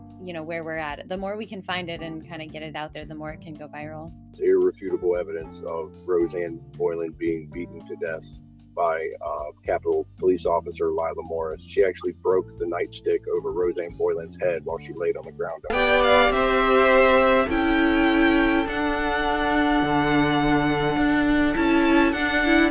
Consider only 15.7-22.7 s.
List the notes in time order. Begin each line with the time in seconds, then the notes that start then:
15.70 B3 G4 D5 G5
16.03 F5
16.29 C4 C5 E5
17.45 C#4 E4 A4 G5
18.66 D4 F#5
19.82 D3
20.96 D4
21.55 C#4 E4 A5
22.12 D4 F#5
22.45 E4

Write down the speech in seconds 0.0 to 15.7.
you know where we're at. The more we can find it and kind of get it out there, the more it can go viral. It's irrefutable evidence of Roseanne Boyland being beaten to death by uh, Capitol Police Officer Lila Morris. She actually broke the nightstick over Roseanne Boyland's head while she laid on the ground